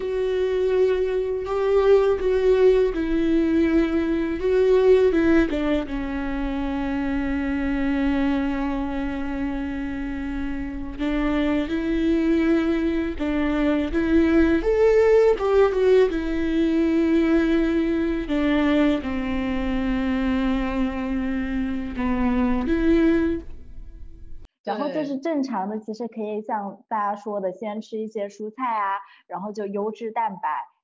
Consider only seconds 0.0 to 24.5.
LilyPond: \new Staff \with { instrumentName = "viola" } { \time 4/4 \tempo 4 = 82 fis'2 g'4 fis'4 | e'2 fis'4 e'8 d'8 | cis'1~ | cis'2. d'4 |
e'2 d'4 e'4 | a'4 g'8 fis'8 e'2~ | e'4 d'4 c'2~ | c'2 b4 e'4 | }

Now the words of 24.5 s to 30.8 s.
然后就是正常的，其实可以像大家说的，先吃一些蔬菜啊，然后就优质蛋白，